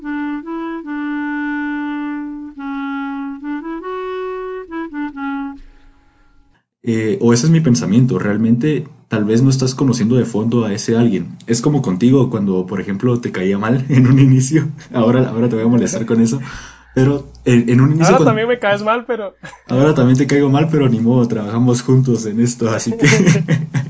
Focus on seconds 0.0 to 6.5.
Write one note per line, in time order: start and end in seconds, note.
0.00 0.42 D4
0.42 0.82 E4
0.82 2.53 D4
2.56 3.40 C#4
3.40 3.61 D4
3.61 3.80 E4
3.80 4.65 F#4
4.67 4.89 E4
4.89 5.10 D4
5.12 5.54 C#4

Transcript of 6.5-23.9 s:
eh, o ese es mi pensamiento, realmente tal vez no estás conociendo de fondo a ese alguien. Es como contigo cuando, por ejemplo, te caía mal en un inicio, ahora, ahora te voy a molestar con eso, pero en, un inicio... Ahora también me caes mal, pero... Ahora también te caigo mal, pero ni modo, trabajamos juntos en esto, así que...